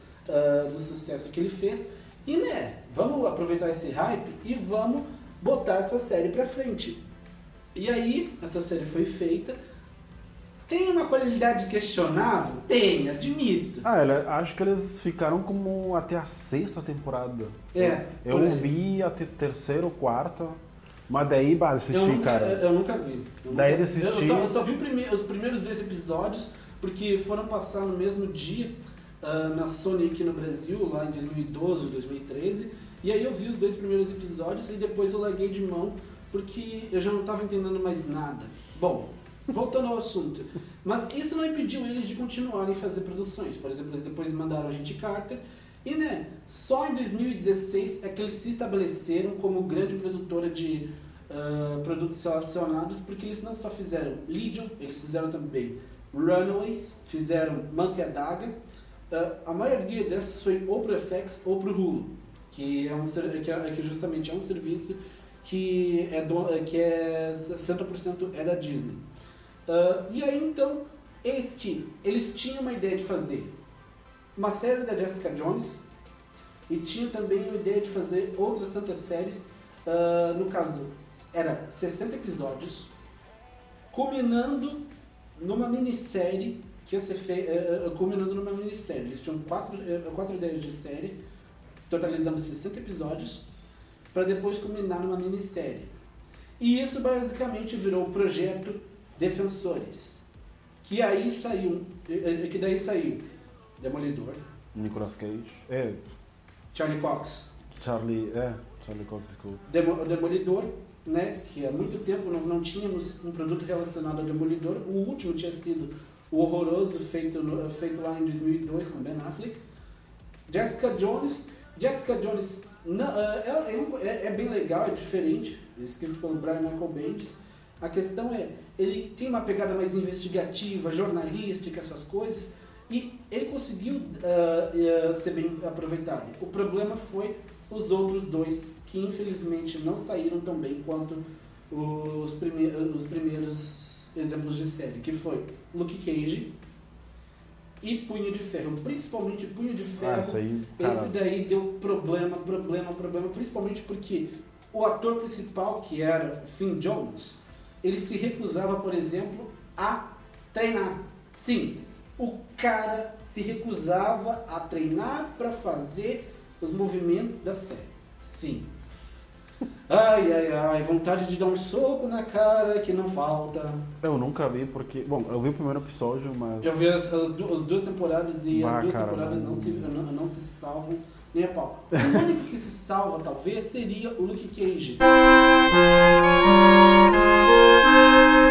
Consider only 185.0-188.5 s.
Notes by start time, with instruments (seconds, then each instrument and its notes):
185.00 bassoon C4, clarinet E4, oboe C5, flute G5
185.70 bassoon F3, clarinet F4, flute G#5
186.22 oboe C#5
186.41 bassoon G3, flute A#5
187.11 bassoon G#3, oboe C5, flute G#5
187.46 bassoon A#3
187.81 bassoon C4, clarinet D#4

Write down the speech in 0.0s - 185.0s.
ah, do sucesso que ele fez e né, vamos aproveitar esse hype e vamos botar essa série para frente. E aí essa série foi feita. Tem uma qualidade questionável? Tem, admito. Ah, ele- acho que eles ficaram como até a sexta temporada. É, Eu aí. vi até terceira ou quarta, mas daí, bah, assisti, Eu nunca, cara. eu nunca vi. Eu, Daí nunca- assisti- eu só, eu só vi os primeiros dois episódios, porque foram passar no mesmo dia ah, na Sony aqui no Brasil, lá em 2012, 2013. E aí eu vi os dois primeiros episódios e depois eu larguei de mão, porque eu já não estava entendendo mais nada. Bom, voltando ao assunto. Mas isso não impediu eles de continuarem a fazer produções. Por exemplo, eles depois mandaram a gente Carter. E né, só em 2016 é que eles se estabeleceram como grande produtora de ah, produtos relacionados, porque eles não só fizeram Legion, eles fizeram também Runaways, fizeram Manta e a maioria dessas foi ou pro FX ou pro Hulu, que é, um, que é, que justamente é um serviço que é, do, que é 60% é da Disney. Ah, e aí então, eis que eles tinham uma ideia de fazer uma série da Jessica Jones e tinham também uma ideia de fazer outras tantas séries. Ah, no caso, era 60 episódios, culminando numa minissérie que ia ser feita. culminando numa minissérie. Eles tinham quatro, quatro ideias de séries, totalizando 60 episódios, para depois culminar numa minissérie. E isso basicamente virou o projeto Defensores. Que aí saiu. Que daí saiu Demolidor, Nicolas Cage. É, Charlie Cox, Charlie. É, Charlie Cox, desculpa. Demo- Demolidor, né? Que há muito tempo nós não tínhamos um produto relacionado ao Demolidor. O último tinha sido o horroroso feito, feito lá em 2002 com Ben Affleck. Jessica Jones. Jessica Jones não, é, é, é- é bem legal, é diferente. É escrito pelo Brian Michael Bendis. A questão é, ele tem uma pegada mais investigativa, jornalística, essas coisas. E ele conseguiu ah, ah, ser bem aproveitado. O problema foi os outros dois, que infelizmente não saíram tão bem quanto os, prime os primeiros exemplos de série, que foi Luke Cage e Punho de Ferro, principalmente Punho de Ferro. Ah, aí, esse daí deu problema, problema, problema, principalmente porque o ator principal, que era Finn Jones, ele se recusava, por exemplo, a treinar. Sim, o cara se recusava a treinar para fazer os movimentos da série. Sim. Ai, ai, ai, vontade de dar um soco na cara que não falta. Eu nunca vi porque. Bom, eu vi o primeiro episódio, mas. Eu vi as, as, du- as duas temporadas e Bah, as duas cara, temporadas não- não se, não, não se salvam nem a pau. O único que se salva, talvez, seria o Luke Cage.